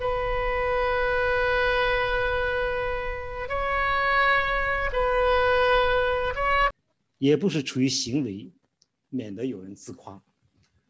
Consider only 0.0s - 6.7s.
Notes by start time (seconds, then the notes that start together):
0.00 B4
3.48 C#5
4.93 B4
6.35 C#5